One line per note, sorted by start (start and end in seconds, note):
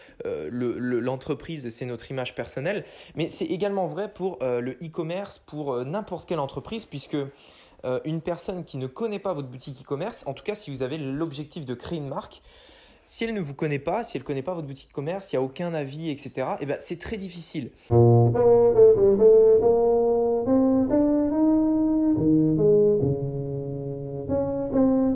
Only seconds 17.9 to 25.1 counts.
17.90 18.32 A#2
18.34 18.74 A#3
18.74 18.95 A3
18.96 19.17 G3
19.18 19.60 A3
19.61 20.46 A#3
20.46 20.88 C4
20.89 21.31 D4
21.31 22.16 D#4
22.16 22.57 D#3
22.57 22.99 G#3
23.01 24.28 C#3
24.28 24.70 C#4
24.72 25.15 C4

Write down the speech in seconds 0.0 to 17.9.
euh, l'entreprise, c'est notre image personnelle, mais c'est également vrai pour euh, le e-commerce, pour n'importe quelle entreprise, puisque une personne qui ne connaît pas votre boutique e-commerce, en tout cas si vous avez l'objectif de créer une marque, si elle ne vous connaît pas, si elle ne connaît pas votre boutique de commerce, il n'y a aucun avis, etc., eh ben, c'est très difficile.